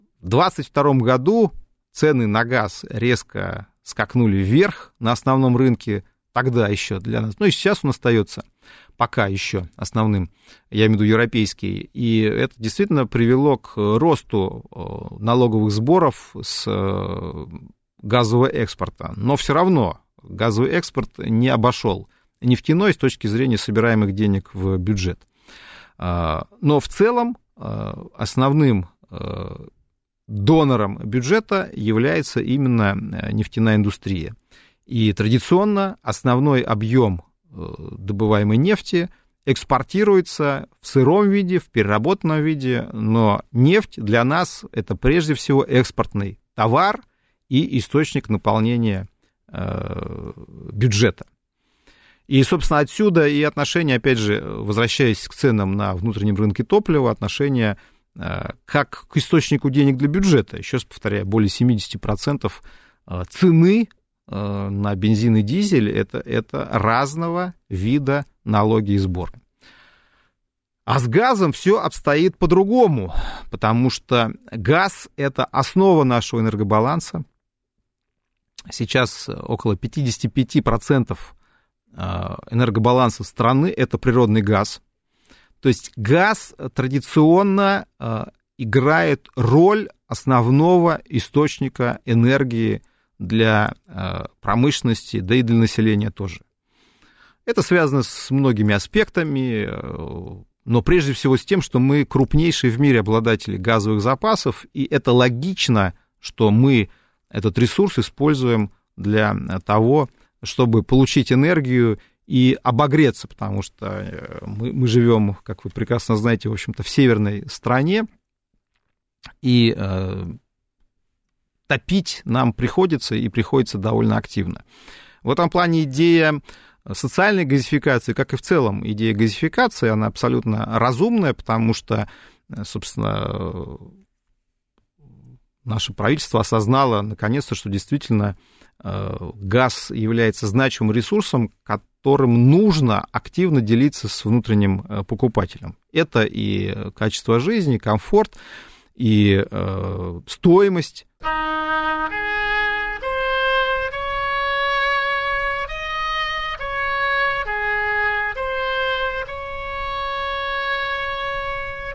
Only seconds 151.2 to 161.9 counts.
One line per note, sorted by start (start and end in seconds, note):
151.23 152.10 D#4
152.10 152.99 G#4
153.02 153.91 C5
153.91 155.68 C#5
155.68 156.57 D#5
156.59 157.45 C#5
157.45 158.35 G#4
158.35 159.25 C5
159.27 161.95 C#5